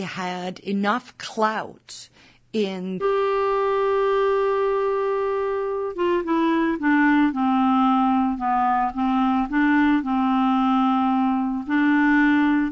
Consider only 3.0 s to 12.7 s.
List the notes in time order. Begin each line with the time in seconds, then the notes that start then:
3.00 G4
5.96 F4
6.23 E4
6.79 D4
7.32 C4
8.37 B3
8.94 C4
9.49 D4
10.02 C4
11.66 D4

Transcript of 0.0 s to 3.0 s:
had enough clout in